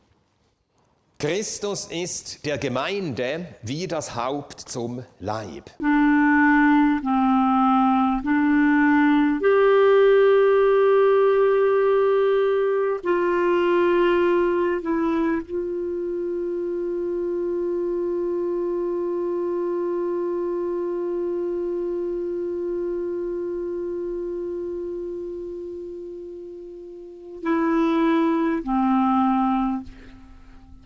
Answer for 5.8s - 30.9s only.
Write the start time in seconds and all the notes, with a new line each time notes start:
5.80 D4
7.02 C4
8.23 D4
9.40 G4
13.03 F4
14.82 E4
15.45 F4
27.42 E4
28.63 C4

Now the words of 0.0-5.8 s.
Christus ist der Gemeinde wie das Haupt zum Leib.